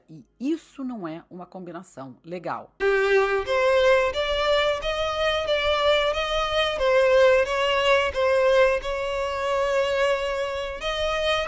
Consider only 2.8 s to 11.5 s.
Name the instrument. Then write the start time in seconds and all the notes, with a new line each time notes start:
violin
2.80 G4
3.45 C5
4.13 D5
4.82 D#5
5.46 D5
6.13 D#5
6.78 C5
7.45 C#5
8.13 C5
8.82 C#5
10.81 D#5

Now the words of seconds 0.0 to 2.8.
E isso não é uma combinação legal.